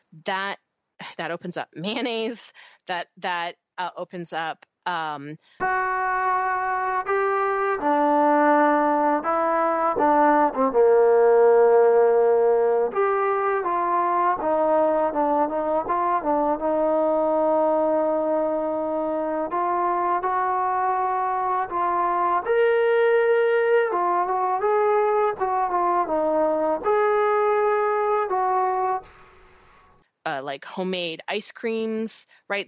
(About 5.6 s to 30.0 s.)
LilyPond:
\new Staff \with { instrumentName = "trombone" } { \time 4/4 \tempo 4 = 82 fis'2 g'4 d'4~ | d'4 e'4 d'8. c'16 ais4~ | ais2 g'4 f'4 | dis'4 d'8 dis'8 f'8 d'8 dis'4~ |
dis'2. f'4 | fis'2 f'4 ais'4~ | ais'4 f'8 fis'8 gis'4 fis'8 f'8 | dis'4 gis'2 fis'4 | }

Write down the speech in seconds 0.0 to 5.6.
that that opens up mayonnaise that that uh, opens up um,